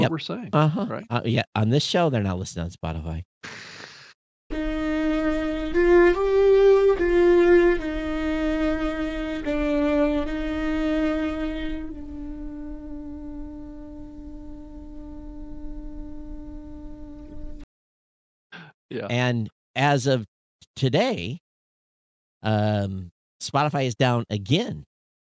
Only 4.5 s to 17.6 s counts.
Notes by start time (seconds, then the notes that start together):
4.51 D#4
5.74 F4
6.14 G4
6.98 F4
7.79 D#4
9.44 D4
10.26 D#4
11.90 D4